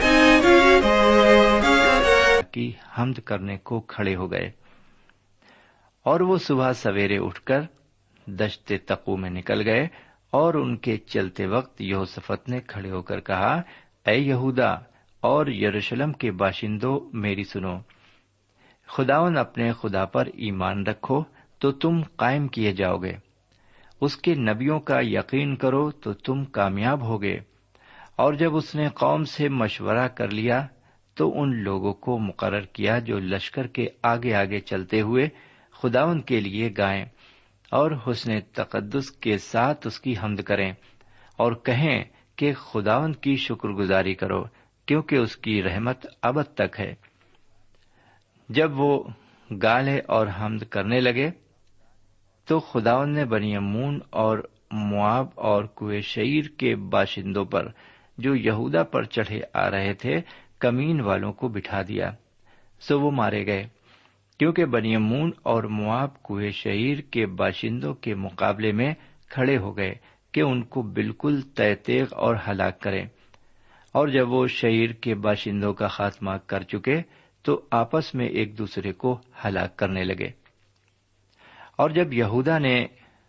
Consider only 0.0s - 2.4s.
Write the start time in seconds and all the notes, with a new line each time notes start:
0.00 C4 D#4 D#5 G#5
0.39 C#4 F4 C#5 F5
0.61 F#4
0.81 G#3 G#4 C5 D#5
1.61 C#4 C#5 F5
1.85 C4
2.01 A#3 A#4 F#5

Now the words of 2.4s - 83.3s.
کی حمد کرنے کو کھڑے ہو گئے۔ اور وہ صبح سویرے اٹھ کر دشت تقو میں نکل گئے اور ان کے چلتے وقت یوسفت نے کھڑے ہو کر کہا، اے یہودا، اور یروشلم کے باشندوں، میری سنو۔ خداون اپنے خدا پر ایمان رکھو تو تم قائم کیے جاؤ گے۔ اس کے نبیوں کا یقین کرو تو تم کامیاب ہوگے اور جب اس نے قوم سے مشورہ کر لیا تو ان لوگوں کو مقرر کیا جو لشکر کے آگے آگے چلتے ہوئے خداون کے لیے گائیں اور حسن تقدس کے ساتھ اس کی حمد کریں اور کہیں کہ خداون کی شکر گزاری کرو، کیونکہ اس کی رحمت ابد تک ہے۔ جب وہ گالے اور حمد کرنے لگے، تو خداون نے بنی امون اور مواب اور کوئے شعیر کے باشندوں پر، جو یہودا پر چڑھے آ رہے تھے، کمین والوں کو بٹھا دیا۔ سو وہ مارے گئے۔ کیونکہ بنیمون اور مواب کوئے شہیر کے باشندوں کے مقابلے میں کھڑے ہو گئے کہ ان کو بالکل طے تیغ اور ہلاک کریں۔ اور جب وہ شہیر کے باشندوں کا خاتمہ کر چکے تو آپس میں ایک دوسرے کو ہلاک کرنے لگے۔ اور جب یہودا نے